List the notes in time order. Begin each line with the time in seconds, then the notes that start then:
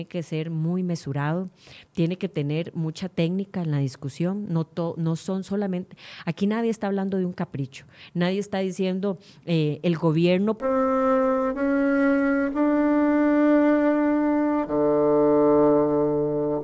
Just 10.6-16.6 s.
10.60 C4
11.54 C#4
12.54 D4
14.67 D3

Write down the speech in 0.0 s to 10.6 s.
que ser muy mesurado, tiene que tener mucha técnica en la discusión, no, no son solamente, aquí nadie está hablando de un capricho, nadie está diciendo eh, el gobierno